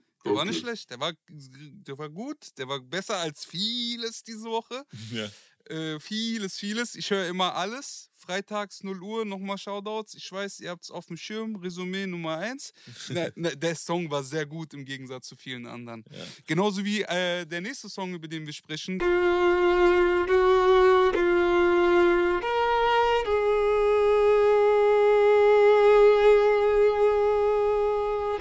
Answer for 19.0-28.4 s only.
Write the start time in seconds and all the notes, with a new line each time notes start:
19.00 F4
20.27 F#4
21.14 F4
22.41 A#4
23.24 G#4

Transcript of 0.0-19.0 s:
Der war Okay. nicht schlecht. Der war, der war gut. Der war besser als vieles diese Woche. Ja. Äh, vieles, vieles. Ich höre immer alles. Freitags 0 Uhr, nochmal Shoutouts. Ich weiß, ihr habt es auf dem Schirm. Resümee Nummer 1. Na, na, der Song war sehr gut im Gegensatz zu vielen anderen. Ja. Genauso wie äh, der nächste Song, über den wir sprechen.